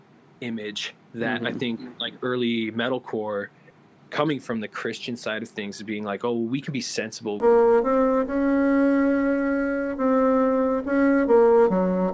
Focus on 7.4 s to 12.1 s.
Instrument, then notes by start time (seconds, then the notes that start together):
bassoon
7.40 A#3
7.82 C4
8.26 C#4
9.97 C4
10.85 C#4
11.27 A#3
11.69 F#3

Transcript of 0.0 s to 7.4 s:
image that I Mhm. think like early metalcore coming from the Christian side of things is being like, oh, we can be sensible,